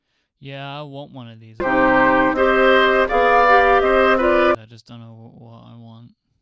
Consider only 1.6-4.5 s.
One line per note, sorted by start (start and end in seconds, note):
1.60 2.32 C3
1.60 2.36 D#4
1.60 2.35 G4
1.60 2.33 C5
2.32 3.05 C4
2.32 3.08 G4
2.32 3.08 C5
2.32 3.06 D#5
3.08 3.81 B3
3.08 3.44 G#4
3.08 3.81 D5
3.08 3.80 F5
3.48 4.19 G4
3.80 4.54 C4
3.80 4.17 C5
3.80 4.17 D#5
4.17 4.55 F4
4.17 4.54 B4
4.17 4.55 D5